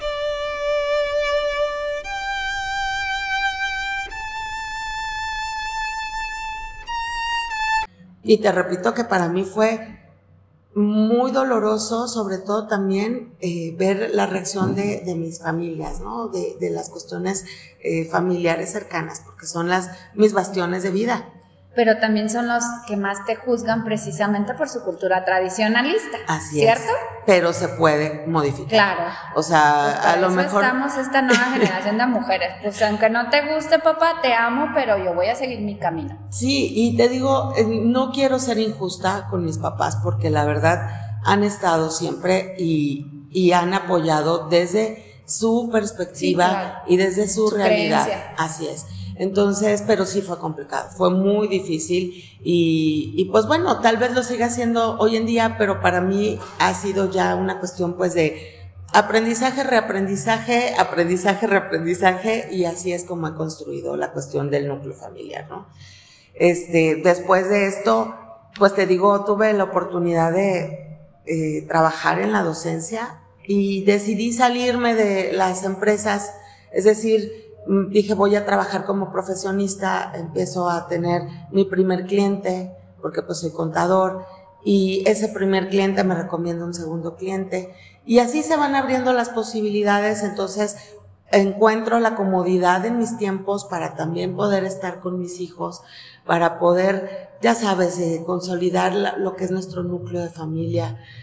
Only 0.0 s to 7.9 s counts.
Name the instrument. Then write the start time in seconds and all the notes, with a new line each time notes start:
violin
0.00 D5
2.03 G5
4.10 A5
6.86 A#5
7.50 A5